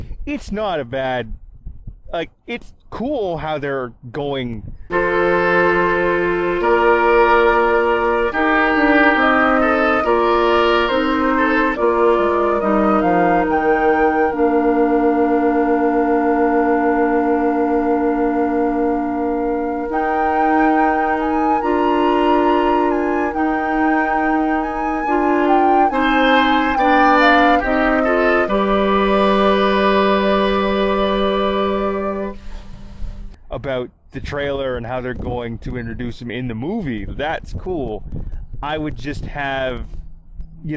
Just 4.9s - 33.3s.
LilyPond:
<<
  \new Staff \with { instrumentName = "flute" } { \time 4/4 \tempo 4 = 70 c''2 d''2 | ais'4 dis''4 d''4 c''4 | d''4 dis''8 f''8 g''4 f''4~ | f''1~ |
f''4. g''4. gis''8 ais''8~ | ais''4 gis''8 g''4. gis''4 | g''8 gis''4 g''8 f''8 dis''4 d''8~ | d''1 | }
  \new Staff \with { instrumentName = "oboe" } { \time 4/4 a'2 ais'2 | g'4. a'8 ais'4. a'8 | ais'1~ | ais'1~ |
ais'1~ | ais'1~ | ais'8 c''4 d''4 g'8 a'8 b'8~ | b'1 | }
  \new Staff \with { instrumentName = "clarinet" } { \time 4/4 f'1 | dis'2 f'4 dis'4 | f'4 dis'2 d'4~ | d'1~ |
d'4. dis'2 f'8~ | f'4. dis'2 f'8~ | f'8 dis'4 d'4 dis'8 f'8 g'8~ | g'1 | }
  \new Staff \with { instrumentName = "bassoon" } { \time 4/4 f2 ais2 | dis'8 d'8 c'4 ais4 c'4 | ais8 gis8 g8 f8 dis4 ais4~ | ais1~ |
ais4. dis'2 d'8~ | d'4. dis'2 d'8~ | d'8 c'4 b4 c'4 g8~ | g1 | }
>>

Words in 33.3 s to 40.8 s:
about the trailer and how they're going to introduce him in the movie. That's cool. I would just have, you